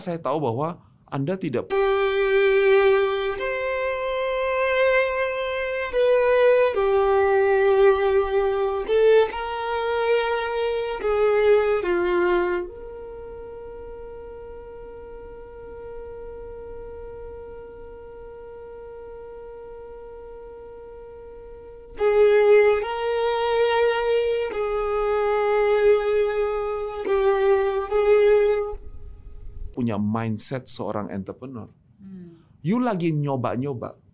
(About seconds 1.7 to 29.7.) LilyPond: \new Staff \with { instrumentName = "violin" } { \time 4/4 \tempo 4 = 71 g'2 c''2~ | c''4 b'4 g'2~ | g'8 a'8 ais'2 gis'4 | f'4 ais'2.~ |
ais'1~ | ais'1 | gis'4 ais'2 gis'4~ | gis'2 g'4 gis'4 | }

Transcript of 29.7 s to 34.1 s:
punya mindset seorang entrepreneur. Hmm. You lagi nyoba-nyoba.